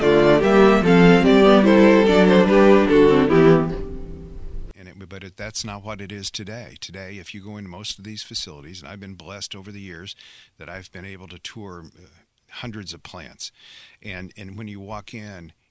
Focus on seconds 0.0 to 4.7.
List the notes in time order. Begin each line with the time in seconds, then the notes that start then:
0.00 D3 A3 F4 D5
0.38 G3 A#3 G4 E5
0.81 F3 C4 A4 F5
1.23 G3 G4 D5
1.43 B3
1.63 E4 A4 C5
2.06 F#3 D4 D5
2.27 C5
2.44 G3 G4 B4
2.88 D3 F#4 A4
3.09 C4
3.28 E3 B3 E4 G4